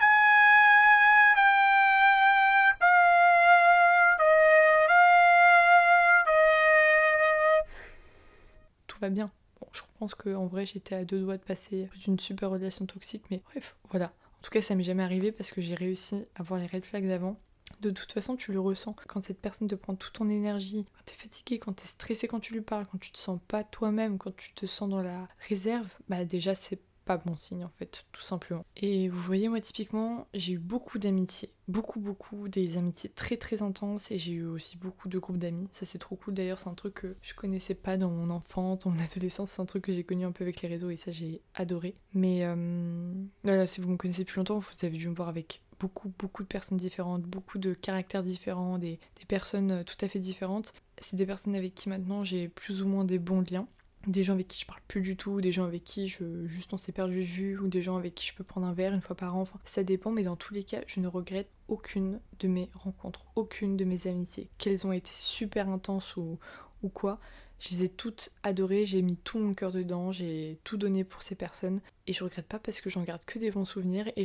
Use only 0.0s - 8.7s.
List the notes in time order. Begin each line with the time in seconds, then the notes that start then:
0.00 G#5
1.35 G5
2.80 F5
4.19 D#5
4.87 F5
6.25 D#5